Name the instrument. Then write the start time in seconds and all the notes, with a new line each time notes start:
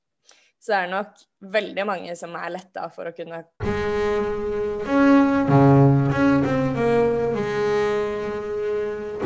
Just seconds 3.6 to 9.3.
double bass
3.63 G#3
4.86 C#4
5.48 C#3
6.11 C#4
6.44 C4
6.75 A#3
7.34 G#3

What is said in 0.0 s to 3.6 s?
Så det er nok veldig mange som er letta for å kunne